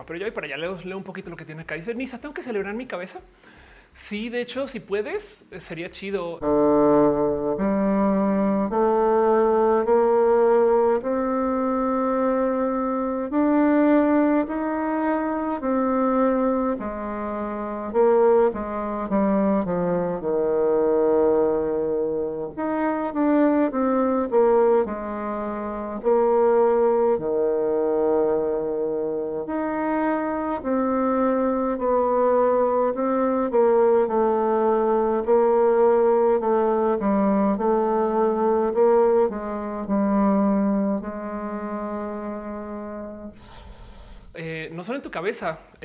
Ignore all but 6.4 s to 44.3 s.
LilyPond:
\new Staff \with { instrumentName = "bassoon" } { \time 4/4 \tempo 4 = 52 d4 g4 a4 ais4 | c'2 d'4 dis'4 | c'4 gis4 ais8 gis8 g8 f8 | dis2 dis'8 d'8 c'8 ais8 |
gis4 ais4 dis2 | dis'4 c'4 b4 c'8 ais8 | a4 ais4 a8 g8 a4 | ais8 gis8 g4 gis2 | }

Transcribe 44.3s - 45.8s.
Eh, no solo en tu cabeza.